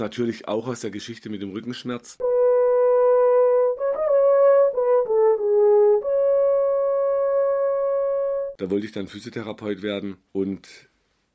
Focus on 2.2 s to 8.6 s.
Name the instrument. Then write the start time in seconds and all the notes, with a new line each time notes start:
horn
2.20 B4
3.77 C#5
3.95 D#5
4.07 C#5
4.73 B4
5.05 A4
5.37 G#4
6.01 C#5